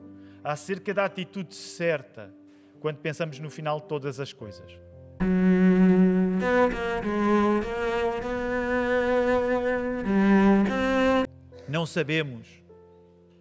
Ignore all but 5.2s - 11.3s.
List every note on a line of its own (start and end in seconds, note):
5.20 6.41 F#3
6.41 6.71 B3
6.72 7.02 A#3
7.03 7.62 G#3
7.62 8.22 A#3
8.22 10.04 B3
10.04 10.65 G3
10.68 11.25 C4